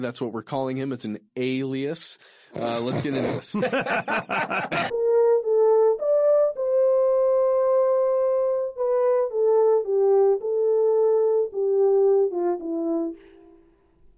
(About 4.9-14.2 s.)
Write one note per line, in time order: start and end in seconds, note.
4.90 5.43 A#4
5.43 5.98 A4
5.99 6.54 D5
6.56 8.76 C5
8.76 9.30 B4
9.30 9.84 A4
9.84 10.39 G4
10.40 11.50 A4
11.53 12.31 G4
12.31 12.58 F4
12.60 13.15 E4